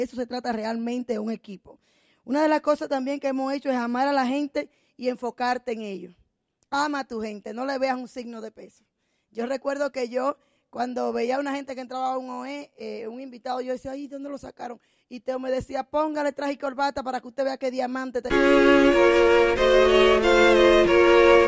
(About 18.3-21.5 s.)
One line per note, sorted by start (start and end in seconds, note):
18.30 18.93 C#4
18.30 19.57 F4
18.30 18.92 G#4
18.30 19.56 C#5
18.93 19.56 A#3
18.93 19.56 A#4
19.56 20.85 A3
19.56 20.20 F#4
19.56 19.88 C5
19.56 20.20 D#5
19.88 20.20 C#5
20.21 21.48 F4
20.21 20.86 C5
20.21 20.54 F5
20.54 20.86 D#5
20.86 21.48 A#3
20.86 21.48 A#4
20.86 21.48 C#5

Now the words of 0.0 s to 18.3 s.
eso se trata realmente un equipo. Una de las cosas también que hemos hecho es amar a la gente y enfocarte en ellos. Ama a tu gente, no le veas un signo de peso. Yo recuerdo que yo, cuando veía a una gente que entraba a un OE, eh, un invitado, yo decía, ay, ¿dónde lo sacaron? Y Teo me decía, póngale traje y corbata para que usted vea que diamante está